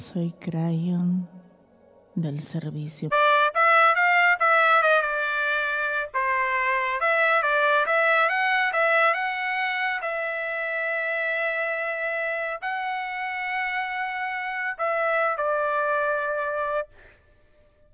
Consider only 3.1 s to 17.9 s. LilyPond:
\new Staff \with { instrumentName = "trumpet" } { \time 4/4 \tempo 4 = 139 d''4 e''4 f''4 e''4 | dis''8 d''2~ d''8 c''4~ | c''4 e''4 d''4 e''4 | fis''4 e''4 fis''2 |
e''1~ | e''2 fis''2~ | fis''2. e''4~ | e''8 d''2.~ d''8 | }